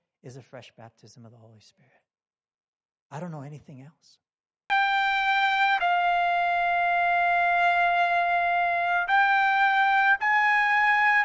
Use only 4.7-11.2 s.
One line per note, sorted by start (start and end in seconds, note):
4.70 5.79 G5
5.80 9.07 F5
9.07 10.16 G5
10.19 11.25 G#5